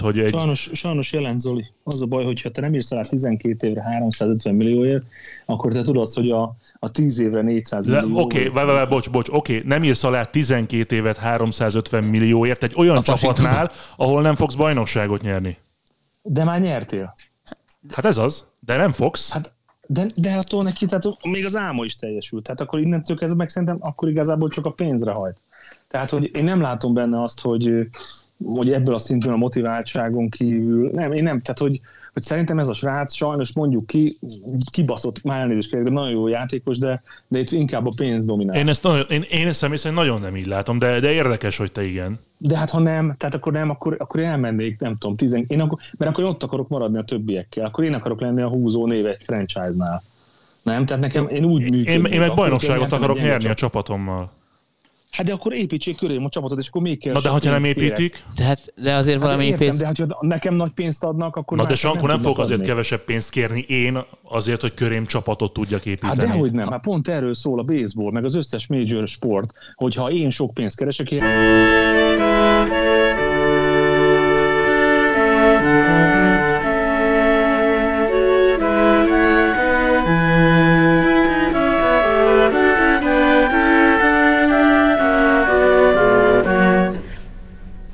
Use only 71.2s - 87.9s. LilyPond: <<
  \new Staff \with { instrumentName = "clarinet" } { \time 4/4 \tempo 4 = 122 cis''4. d''8 e''4 cis''4 | d''1 | e''4 fis''2 e''4~ | e''2 cis''4 e''4 |
fis''2 gis''2~ | gis''4 e''2 fis''4 | g''2 fis''4 e''4~ | e''4 d''2 cis''4 | }
  \new Staff \with { instrumentName = "oboe" } { \time 4/4 a'2 b'4 a'4~ | a'1~ | a'1~ | a'2. b'4 |
cis''4 b'2.~ | b'4 cis''4. b'8 a'4 | b'4 a'2 g'4 | fis'2 f'4 fis'4 | }
  \new Staff \with { instrumentName = "viola" } { \time 4/4 e'1 | fis'1 | cis'4 d'2 cis'4~ | cis'2 fis'4 e'4~ |
e'4 dis'4 e'2~ | e'2 g'4 fis'8 e'8 | d'4 e'4 d'2 | cis'4 fis4 gis4 ais4 | }
  \new Staff \with { instrumentName = "cello" } { \time 4/4 a,4 a4 gis4 a4 | d2. d'4 | a4 d8 e8 fis8 d8 a4~ | a2. gis4 |
a4 b4 e2 | e'8 dis'8 cis'8 b8 a4 d'8 cis'8 | b4 cis'4 d'2 | ais4 b4 b,4 fis4 | }
>>